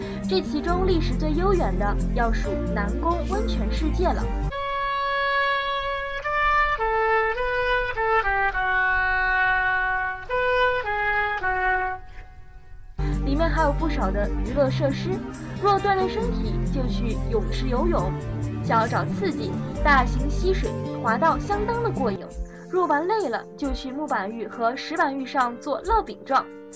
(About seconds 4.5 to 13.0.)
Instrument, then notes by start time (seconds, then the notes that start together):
oboe
4.50 C#5
6.23 D5
6.78 A4
7.36 B4
7.96 A4
8.23 G4
8.53 F#4
10.29 B4
10.84 G#4
11.41 F#4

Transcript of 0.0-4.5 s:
这其中历史最悠远的要数南宫温泉世界了，